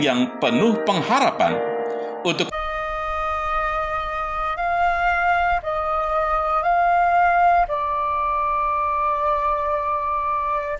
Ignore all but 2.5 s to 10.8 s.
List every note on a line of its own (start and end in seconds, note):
2.50 4.56 D#5
4.56 5.60 F5
5.62 6.62 D#5
6.62 7.66 F5
7.68 10.78 D5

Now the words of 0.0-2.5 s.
yang penuh pengharapan untuk